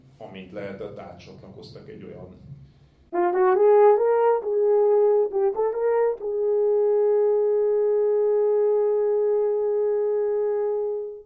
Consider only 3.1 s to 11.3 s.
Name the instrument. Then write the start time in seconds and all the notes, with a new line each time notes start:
horn
3.12 F4
3.33 F#4
3.55 G#4
3.97 A#4
4.42 G#4
5.31 G4
5.55 A4
5.73 A#4
6.20 G#4